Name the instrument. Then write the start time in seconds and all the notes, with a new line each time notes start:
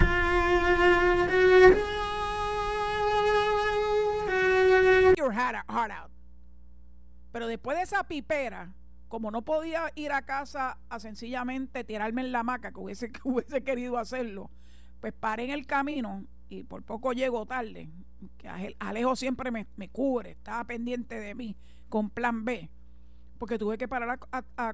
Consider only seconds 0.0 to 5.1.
cello
0.00 F4
1.29 F#4
1.71 G#4
4.28 F#4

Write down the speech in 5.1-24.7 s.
your heart out. Pero después de esa pipera, como no podía ir a casa a sencillamente tirarme en la hamaca, que hubiese, que hubiese querido hacerlo, pues paré en el camino y por poco llego tarde. Que Alejo siempre me, cubre, estaba pendiente de mí con plan B, porque tuve que parar a, a